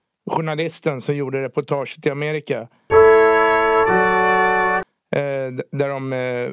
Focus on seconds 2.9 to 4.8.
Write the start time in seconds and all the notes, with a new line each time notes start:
2.90 A3 E4 A4 C#5
3.85 F#3 F#4 D5